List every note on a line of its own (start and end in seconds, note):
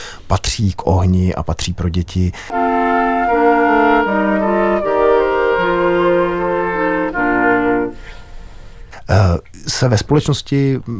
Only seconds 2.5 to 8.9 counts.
2.50 3.29 C4
2.50 3.28 F4
2.50 3.27 A4
2.50 4.04 F5
3.27 3.65 A#3
3.27 4.07 D4
3.27 4.40 A#4
3.65 4.04 A3
4.05 4.82 G3
4.05 4.43 D#4
4.05 4.80 D#5
4.40 4.81 F4
4.40 4.78 A4
4.80 5.57 D#3
4.80 5.58 G4
4.80 6.37 A#4
4.80 5.19 D5
5.19 7.11 C5
5.57 7.11 F3
5.57 6.72 F4
6.37 7.12 A4
6.72 7.11 D#4
7.12 7.91 A#2
7.12 7.92 D4
7.12 7.89 F4
7.12 7.91 A#4